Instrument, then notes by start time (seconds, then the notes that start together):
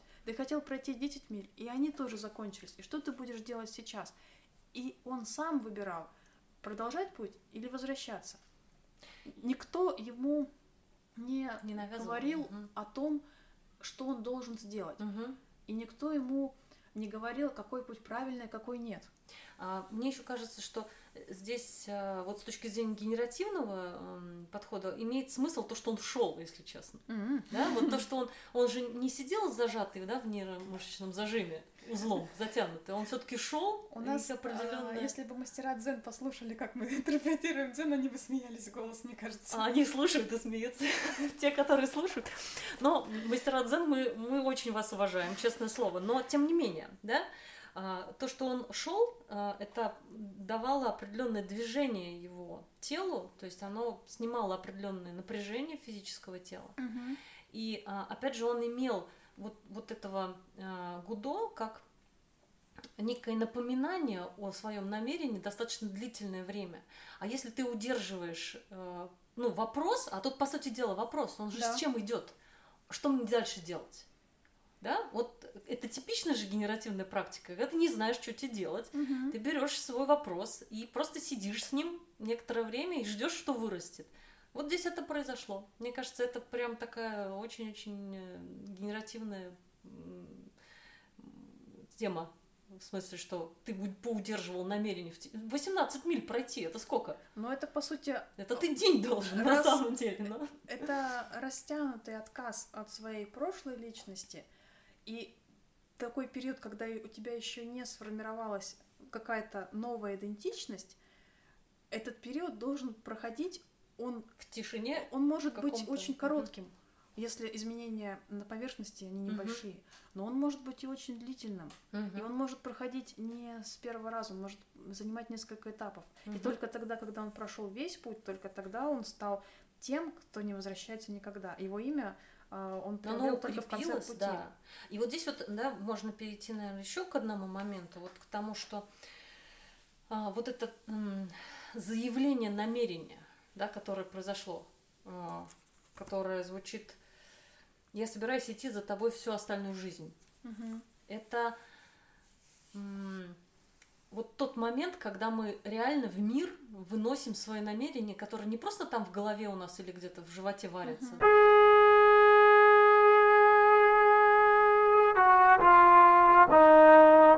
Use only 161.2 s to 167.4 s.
trombone
161.21 G#4
165.15 F#4
165.60 F4
166.50 D#4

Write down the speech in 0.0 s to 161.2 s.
Угу. Ты хотел пройти 10 миль, и они тоже закончились. И что ты будешь делать сейчас? И он сам выбирал, продолжать путь или возвращаться. Никто ему не, не говорил угу. о том, что он должен сделать. Угу. И никто ему не говорил, какой путь правильный, какой нет. А, мне еще кажется, что здесь а, вот с точки зрения генеративного подхода имеет смысл то, что он шел, если честно. Mm-hmm. Да? Вот то, что он, он же не сидел зажатый да, в нейромышечном зажиме, узлом затянутый, он все-таки шел. У нас определенное... а, если бы мастера дзен послушали, как мы интерпретируем дзен, они бы смеялись голос, мне кажется. А они слушают и смеются, те, которые слушают. Но мастера дзен мы, мы очень вас уважаем, честное слово. Но тем не менее, да, то, что он шел, а, это давало определенное движение его телу, то есть оно снимало определенное напряжение физического тела. Угу. И а, опять же он имел вот, вот этого Гудо как некое напоминание о своем намерении достаточно длительное время. А если ты удерживаешь ну, вопрос, а тут, по сути дела, вопрос, он же да. с чем идет? Что мне дальше делать? Да? Вот это типичная же генеративная практика, когда ты не знаешь, что тебе делать. Угу. Ты берешь свой вопрос и просто сидишь с ним некоторое время и ждешь, что вырастет. Вот здесь это произошло. Мне кажется, это прям такая очень-очень э, генеративная тема. В смысле, что ты поудерживал намерение. 18 миль пройти, это сколько? Ну, это по сути... Это ты день должен, Рас... на самом деле. Но... Это растянутый отказ от своей прошлой личности– и такой период, когда у тебя еще не сформировалась какая-то новая идентичность, этот период должен проходить, он в тишине, он может быть очень коротким, угу. если изменения на поверхности они небольшие, угу. но он может быть и очень длительным, угу. и он может проходить не с первого раза, он может занимать несколько этапов, угу. и только тогда, когда он прошел весь путь, только тогда он стал тем, кто не возвращается никогда. Его имя а, он Но оно укрепилось, да. И вот здесь вот, да, можно перейти, наверное, еще к одному моменту, вот к тому, что а, вот это м, заявление намерения, да, которое произошло, а, которое звучит «Я собираюсь идти за тобой всю остальную жизнь». Угу. Это м, вот тот момент, когда мы реально в мир выносим свои намерения, которые не просто там в голове у нас или где-то в животе варятся, Мгм.